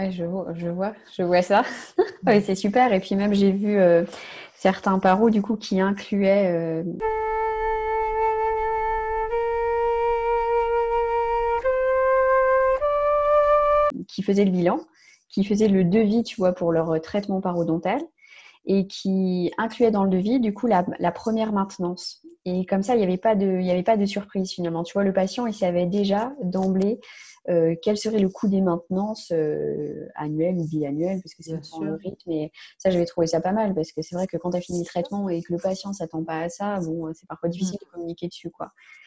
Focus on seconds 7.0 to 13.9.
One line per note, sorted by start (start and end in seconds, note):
7.00 9.30 A4
9.30 11.60 A#4
11.63 12.78 C5
12.80 13.90 D5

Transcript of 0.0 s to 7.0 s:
je, vois, je vois, je vois ça. c'est super. Et puis même, j'ai vu certains paros du coup qui incluaient,